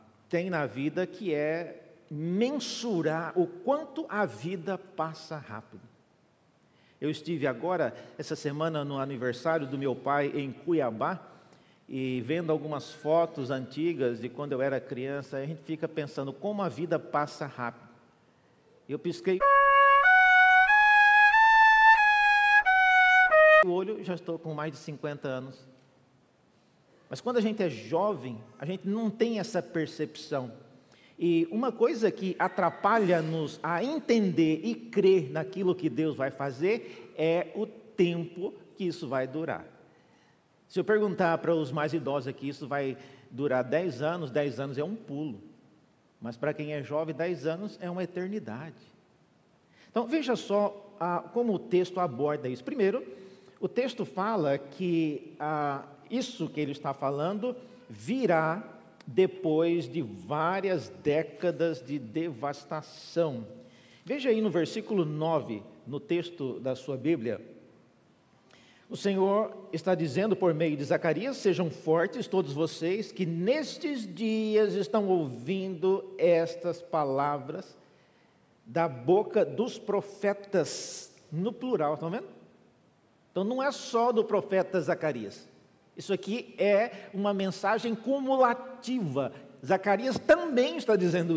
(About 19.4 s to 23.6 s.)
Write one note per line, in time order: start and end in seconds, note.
19.40 20.03 C#5
20.03 20.67 F#5
20.67 21.32 G#5
21.32 21.96 A5
21.96 22.61 G#5
22.64 23.30 F#5
23.30 23.63 D#5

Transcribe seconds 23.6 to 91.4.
o olho, já estou com mais de 50 anos. Mas quando a gente é jovem, a gente não tem essa percepção. E uma coisa que atrapalha-nos a entender e crer naquilo que Deus vai fazer é o tempo que isso vai durar. Se eu perguntar para os mais idosos aqui, isso vai durar 10 anos, 10 anos é um pulo. Mas para quem é jovem, 10 anos é uma eternidade. Então veja só ah, como o texto aborda isso. Primeiro, o texto fala que ah, isso que ele está falando virá depois de várias décadas de devastação. Veja aí no versículo 9, no texto da sua Bíblia, O Senhor está dizendo por meio de Zacarias: sejam fortes todos vocês que nestes dias estão ouvindo estas palavras da boca dos profetas, no plural, estão vendo? Então não é só do profeta Zacarias. Isso aqui é uma mensagem cumulativa. Zacarias também está dizendo